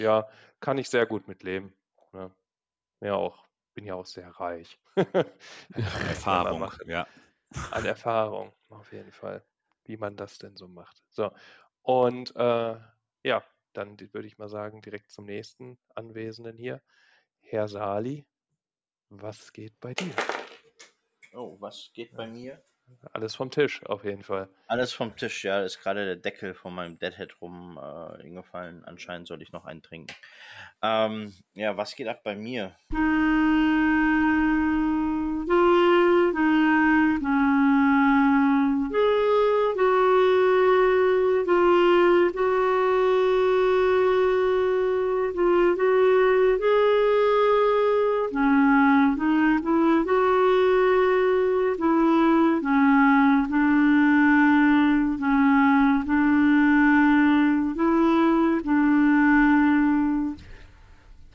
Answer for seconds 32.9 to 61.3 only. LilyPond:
\new Staff \with { instrumentName = "clarinet" } { \time 4/4 \tempo 4 = 70 dis'2. f'4 | dis'4 cis'2 gis'4 | fis'2 f'4 fis'4~ | fis'2~ fis'8 f'8 fis'4 |
gis'2 cis'4 dis'8 e'8 | fis'2 e'4 cis'4 | d'2 cis'4 d'4~ | d'4 e'4 d'2 | }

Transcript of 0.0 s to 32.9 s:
Ja, kann ich sehr gut mitleben. Ja, ja auch, bin ja auch sehr reich. Erfahrung, machen. ja. An Erfahrung, auf jeden Fall, wie man das denn so macht. So, und äh, ja, dann würde ich mal sagen, direkt zum nächsten Anwesenden hier. Herr Sali, was geht bei dir? Oh, was geht bei mir? Alles vom Tisch, auf jeden Fall. Alles vom Tisch, ja. Ist gerade der Deckel von meinem Deadhead rum äh, hingefallen. Anscheinend soll ich noch einen trinken. Ähm, ja, was geht ab bei mir?